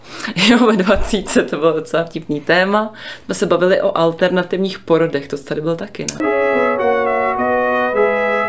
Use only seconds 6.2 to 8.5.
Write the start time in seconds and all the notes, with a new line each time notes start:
6.20 C#4 G#4 C#5 E5
6.53 B3
6.77 A#3 F#4 F#5
7.06 E5
7.36 B3 B4 D#5
7.93 G#3 G#4 E5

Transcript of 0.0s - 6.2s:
Jo, ve 20 to bylo docela vtipný téma. Jsme se bavili o alternativních porodech, to tady byl taky, ne?